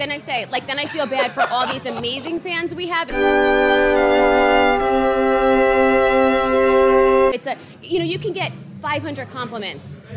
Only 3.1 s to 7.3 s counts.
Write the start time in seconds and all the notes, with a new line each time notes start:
3.10 B3 D4 G4 G5
3.95 F5
4.77 C4 E5
6.49 G4 C5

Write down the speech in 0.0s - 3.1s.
Then I say, like, then I feel bad for all these amazing fans we have.